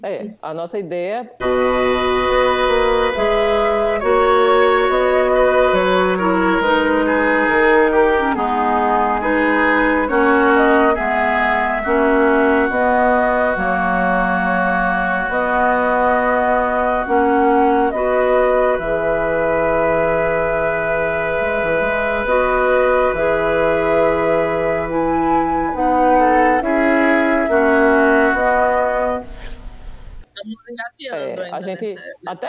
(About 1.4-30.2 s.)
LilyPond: <<
  \new Staff \with { instrumentName = "flute" } { \time 4/4 \tempo 4 = 69 dis''2 e''4 cis''4 | dis''4 cis''4 b'4 ais'4 | gis'4 b'4 cis''8 dis''8 e''4~ | e''4 dis''4 cis''2 |
dis''2 fis''4 dis''4 | e''1 | dis''4 e''2 gis''4 | fis''4 e''2 dis''4 | }
  \new Staff \with { instrumentName = "oboe" } { \time 4/4 b'2. cis''4~ | cis''8 b'4 ais'4 gis'4 g'8 | dis'4 gis'4 fis'4 gis'4 | fis'1~ |
fis'2. b'4~ | b'1~ | b'1~ | b'8 a'8 gis'4 fis'2 | }
  \new Staff \with { instrumentName = "clarinet" } { \time 4/4 fis'2 gis'4 fis'4~ | fis'4. e'8 dis'4.~ dis'16 cis'16 | b4 dis'4 cis'4 b4 | cis'4 b4 ais2 |
b2 cis'4 fis'4 | gis'1 | fis'4 gis'2 e'4 | dis'4 e'4 cis'4 b4 | }
  \new Staff \with { instrumentName = "bassoon" } { \time 4/4 b,4 b8 ais8 gis4 ais4 | b4 fis4 gis4 dis4 | gis2 ais4 gis4 | ais4 b4 fis2 |
b2 ais4 b4 | e2. gis16 e16 gis8 | b4 e2. | b4 cis'4 ais4 b4 | }
>>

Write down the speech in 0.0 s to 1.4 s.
é, a nossa ideia.